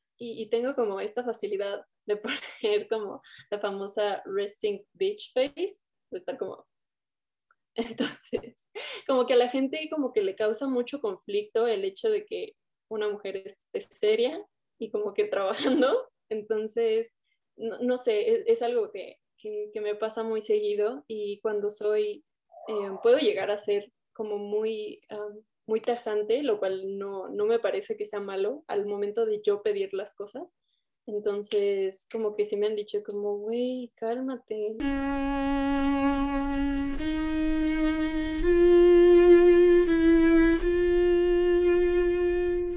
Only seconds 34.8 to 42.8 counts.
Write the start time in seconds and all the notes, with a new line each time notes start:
34.80 C#4
36.99 D#4
38.43 F4
39.87 E4
40.61 F4